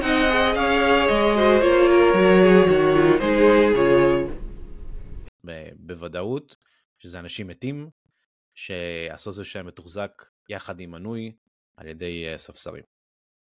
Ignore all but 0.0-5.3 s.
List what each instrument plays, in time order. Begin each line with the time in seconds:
0.00 cello C4, viola D#4, violin D#5 F#5
0.28 viola G#4
0.54 cello C#4, violin C#5 F5
1.07 cello G#3, violin D#5
1.35 viola F#4, violin C5
1.60 cello A#3, viola F4, violin C#5
1.90 violin A#4
2.13 cello F#3, viola F#4
2.42 violin G#4
2.69 cello D#3, violin F#4
2.93 viola F4
3.18 cello G#3, viola D#4, violin G#4 C5
3.74 cello C#3, viola F4, violin C#5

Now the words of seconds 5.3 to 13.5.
בוודאות שזה אנשים מתים שהסוציו שלהם מתוחזק יחד עם מנוי על ידי אה, ספסרים.